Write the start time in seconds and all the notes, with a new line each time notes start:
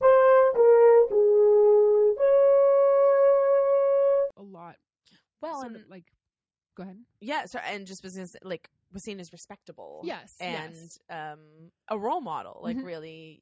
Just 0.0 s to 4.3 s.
0.00 C5
0.55 A#4
1.10 G#4
2.17 C#5